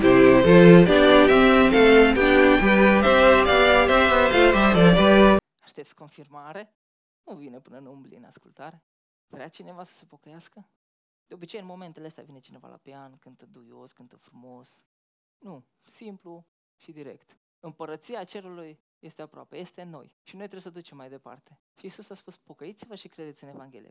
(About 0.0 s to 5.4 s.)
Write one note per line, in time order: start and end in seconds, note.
0.00 0.44 C3
0.00 0.43 E4
0.00 0.44 G4
0.00 0.85 C5
0.44 0.86 F3
0.44 0.87 F4
0.44 0.86 A4
0.85 1.29 B3
0.85 1.30 D4
0.85 1.70 G4
0.85 1.27 D5
1.27 1.72 C4
1.27 2.17 C4
1.27 1.71 E5
1.70 2.15 A3
1.70 2.14 A4
1.70 2.14 F5
2.15 2.58 B3
2.15 2.61 D4
2.15 2.58 G4
2.15 3.01 G5
2.61 3.04 G3
2.61 4.33 G4
2.61 3.02 B4
3.01 3.48 C4
3.01 3.45 C5
3.01 3.44 E5
3.45 3.89 B3
3.45 3.86 D5
3.45 3.88 F5
3.86 4.09 C4
3.86 4.94 C5
3.86 4.31 E5
4.09 4.31 B3
4.31 4.54 A3
4.31 4.52 F4
4.31 4.52 F5
4.52 4.75 G3
4.52 4.73 G4
4.52 4.74 E5
4.73 4.96 F3
4.73 4.95 A4
4.73 5.39 D5
4.95 5.39 G3
4.95 5.39 G4
4.95 5.38 B4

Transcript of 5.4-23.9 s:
Aștepți confirmare? Nu vine până nu umbli în ascultare. Vrea cineva să se pocăiască? De obicei, în momentele astea vine cineva la pian, cântă duios, cântă frumos. Nu, simplu și direct. Împărăția cerului este aproape, este în noi și noi trebuie să ducem mai departe. Și Isus a spus, pocăiți-vă și credeți în Evanghelie.